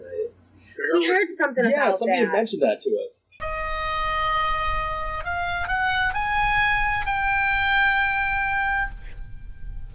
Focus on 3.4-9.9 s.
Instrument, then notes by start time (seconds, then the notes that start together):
oboe
3.40 D#5
5.24 F5
5.67 F#5
6.14 G#5
7.05 G5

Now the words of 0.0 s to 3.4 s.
night. we heard something Yeah, about somebody had that. mentioned that to us.